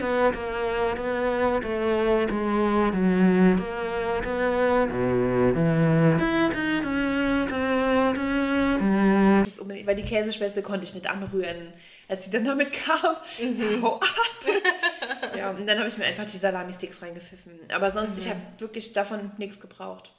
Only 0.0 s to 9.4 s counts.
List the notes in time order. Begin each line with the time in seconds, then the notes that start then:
0.00 B3
0.33 A#3
0.96 B3
1.62 A3
2.30 G#3
2.92 F#3
3.58 A#3
4.24 B3
4.90 B2
5.54 E3
6.18 E4
6.54 D#4
6.83 C#4
7.50 C4
8.15 C#4
8.80 G3